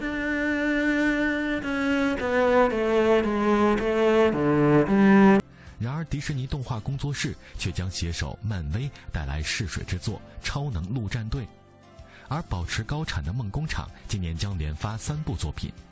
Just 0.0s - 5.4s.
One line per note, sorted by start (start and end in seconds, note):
0.00 1.62 D4
1.63 2.17 C#4
2.20 2.71 B3
2.71 3.24 A3
3.24 3.78 G#3
3.79 4.32 A3
4.32 4.86 D3
4.87 5.40 G3